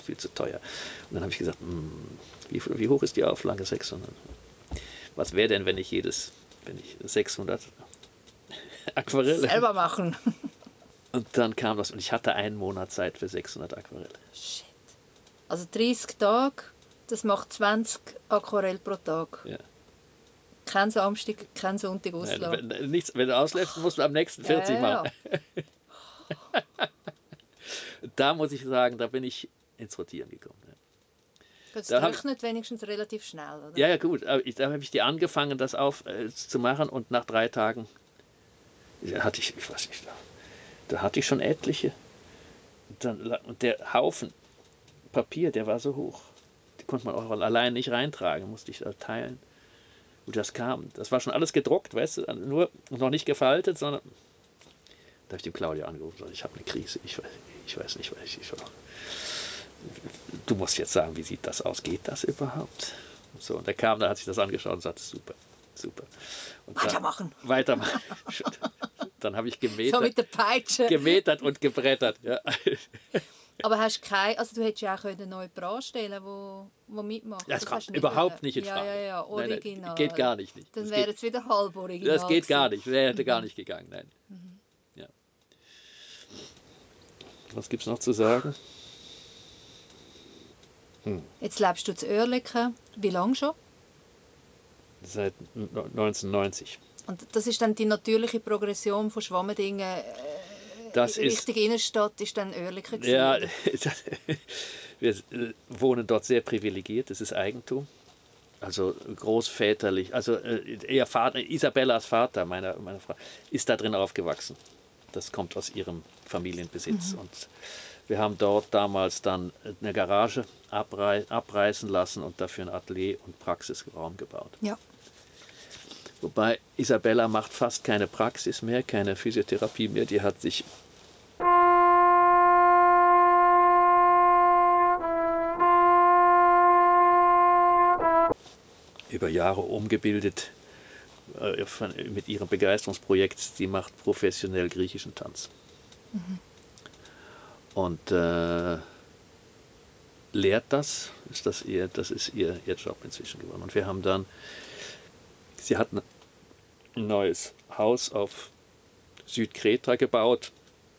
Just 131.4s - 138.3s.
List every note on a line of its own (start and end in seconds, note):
131.40 134.99 F4
134.99 135.59 E4
135.59 137.99 F4
138.00 138.30 E4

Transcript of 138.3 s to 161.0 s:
über Jahre umgebildet äh, von, mit ihrem Begeisterungsprojekt. Sie macht professionell griechischen Tanz. Mhm. Und äh, lehrt das, ist das, ihr, das ist ihr, ihr Job inzwischen geworden. Und wir haben dann, sie hat ein neues Haus auf Südkreta gebaut,